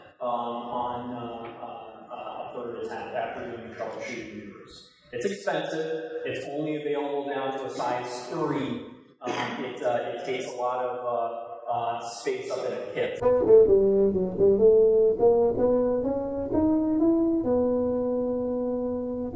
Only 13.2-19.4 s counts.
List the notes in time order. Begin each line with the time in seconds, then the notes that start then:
13.21 B3
13.46 A3
13.67 G3
14.13 F#3
14.38 G3
14.58 A3
15.19 A#3
15.57 B3
16.03 C#4
16.53 D#4
16.99 E4
17.43 B3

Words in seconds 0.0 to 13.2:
um, on uh, uh, a third attempt after doing troubleshooting maneuvers. It's expensive. It's only available down to a size 3. Um, it, uh, it takes a lot of uh, uh, space up in a kit,